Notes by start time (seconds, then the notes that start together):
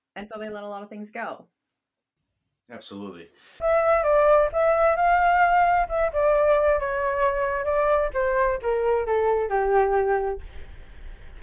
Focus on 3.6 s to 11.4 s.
3.60 E5
4.03 D5
4.52 E5
4.96 F5
5.89 E5
6.12 D5
6.79 C#5
7.64 D5
8.13 C5
8.62 A#4
9.06 A4
9.49 G4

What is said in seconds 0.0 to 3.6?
and so they let a lot of things go. Absolutely.